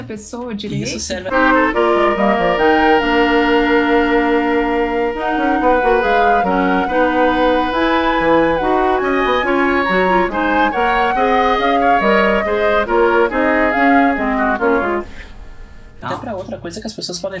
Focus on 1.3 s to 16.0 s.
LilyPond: <<
  \new Staff \with { instrumentName = "flute" } { \time 4/4 \tempo 4 = 140 c''4 d''4 dis''8 d''8 g''4 | f''1~ | f''4 fis''2 f''4 | fis''2. gis''4~ |
gis''4 fis''4 gis''2 | ais''4 gis''4 fis''2 | f''4 dis''2 cis''4 | dis''4 f''4 dis''4 cis''4 | }
  \new Staff \with { instrumentName = "oboe" } { \time 4/4 g'8 a'8 ais'2.~ | ais'1~ | ais'2 b'2 | ais'4 b'2.~ |
b'2 dis''4 cis''4~ | cis''4 c''4 cis''4 dis''4~ | dis''8 cis''4. c''4 ais'4 | gis'2~ gis'8 fis'8 f'4 | }
  \new Staff \with { instrumentName = "clarinet" } { \time 4/4 dis'4 f'4 ais4 dis'4 | d'1~ | d'4 dis'4. fis'8 gis'4 | cis'4 dis'2 e'4~ |
e'4 fis'2 f'4 | fis'8 f'8 dis'4 ais'4 gis'4~ | gis'4 ais'4 gis'4 f'4 | dis'4 cis'4 c'4 cis'8 f'8 | }
  \new Staff \with { instrumentName = "bassoon" } { \time 4/4 c'4 ais8 gis8 g8 f8 dis4 | ais1~ | ais4 dis'8 cis'8 b8 ais8 gis4 | fis4 b2 e'4 |
e4 dis'4 cis'8 b8 cis'4 | fis4 gis4 ais4 c'4 | cis'4 g4 gis4 ais4 | c'4 cis'4 gis4 ais8 gis8 | }
>>